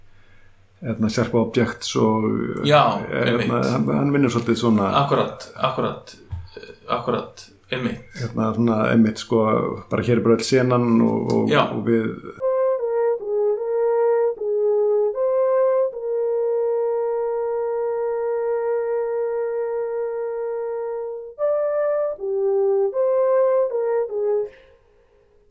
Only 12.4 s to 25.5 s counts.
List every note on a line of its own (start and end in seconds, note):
12.40 12.79 C5
12.79 13.18 A#4
13.20 13.57 G#4
13.57 14.35 A#4
14.37 15.13 G#4
15.13 15.91 C5
15.92 21.38 A#4
21.38 22.15 D5
22.18 22.92 G4
22.92 23.70 C5
23.70 24.09 A#4
24.09 24.48 G#4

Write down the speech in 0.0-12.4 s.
hérna Sharp Objects og Já, einmitt. hérna, hann, hann vinnur svolítið svona akkurat, akkurat eh, akkurat, einmitt. Hérna svona einmitt sko bara hér er bara öll senan og, og, og við